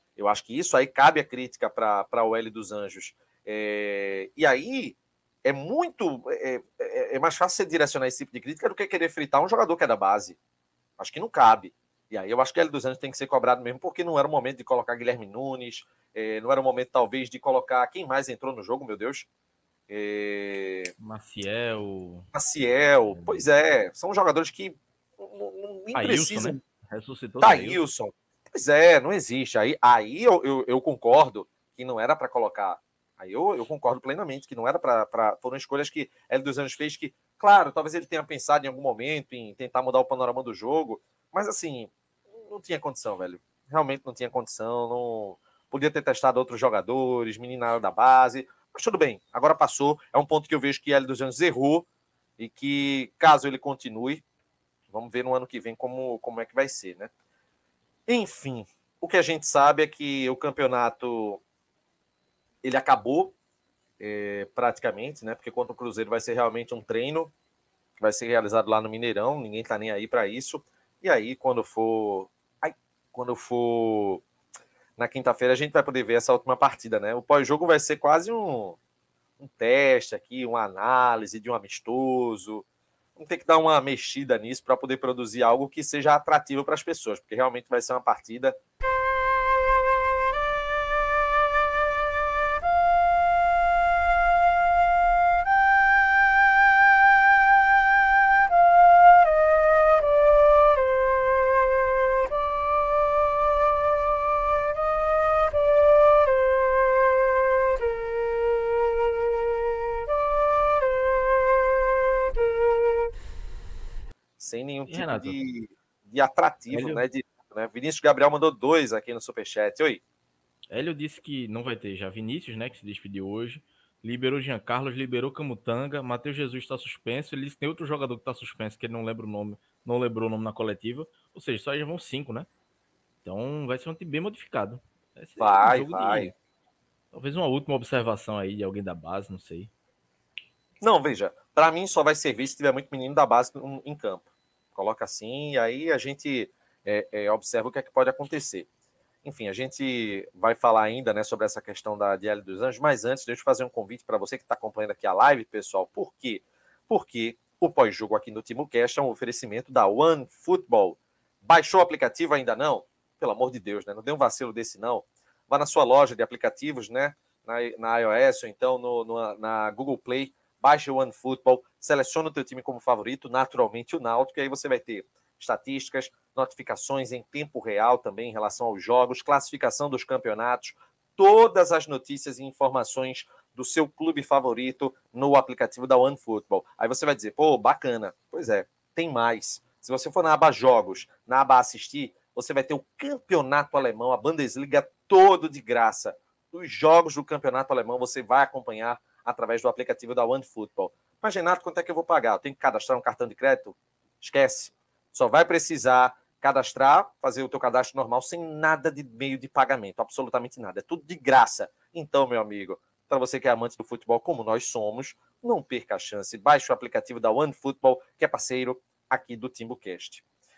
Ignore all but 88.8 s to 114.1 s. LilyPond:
\new Staff \with { instrumentName = "flute" } { \time 4/4 \tempo 4 = 79 c''2 d''2~ | d''4 f''2.~ | f''8. g''2.~ g''16~ | g''8. f''4 dis''4 d''4 c''16~ |
c''4.~ c''16 d''2~ d''16~ | d''4 dis''4 d''4 c''4~ | c''4 ais'2. | d''4 c''2 ais'4 | }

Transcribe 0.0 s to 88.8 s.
Eu acho que isso aí cabe a crítica para o L dos Anjos. É, e aí é muito. É, é, é mais fácil você direcionar esse tipo de crítica do que querer fritar um jogador que é da base. Acho que não cabe. E aí eu acho que o L dos Anjos tem que ser cobrado mesmo, porque não era o momento de colocar Guilherme Nunes, é, não era o momento, talvez, de colocar. Quem mais entrou no jogo, meu Deus? É, Maciel. Maciel. Pois é, são jogadores que não, não- nem precisam. né? Ressuscitou. Tá, Ailson. Wilson. Pois é, não existe. Aí, aí eu, eu, eu concordo que não era para colocar. Aí eu, eu concordo plenamente que não era para. Foram escolhas que L dos Anos fez que, claro, talvez ele tenha pensado em algum momento em tentar mudar o panorama do jogo, mas assim, não tinha condição, velho. Realmente não tinha condição. Não podia ter testado outros jogadores, meninada da base, mas tudo bem. Agora passou. É um ponto que eu vejo que L dos Anos errou e que, caso ele continue, vamos ver no ano que vem como, como é que vai ser, né? Enfim, o que a gente sabe é que o campeonato ele acabou é, praticamente, né? Porque contra o Cruzeiro vai ser realmente um treino que vai ser realizado lá no Mineirão. Ninguém tá nem aí para isso. E aí, quando for, ai, quando for na quinta-feira, a gente vai poder ver essa última partida, né? O pós-jogo vai ser quase um, um teste aqui, uma análise de um amistoso. Vamos ter que dar uma mexida nisso para poder produzir algo que seja atrativo para as pessoas, porque realmente vai ser uma partida